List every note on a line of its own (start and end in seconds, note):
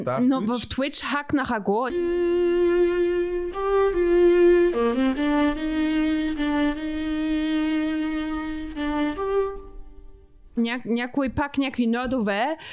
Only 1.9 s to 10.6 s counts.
1.90 3.51 F4
3.53 3.93 G4
3.93 4.73 F4
4.73 4.93 A#3
4.93 5.14 C4
5.16 5.55 D4
5.55 6.36 D#4
6.36 6.75 D4
6.75 8.75 D#4
8.75 9.16 D4
9.16 9.56 G4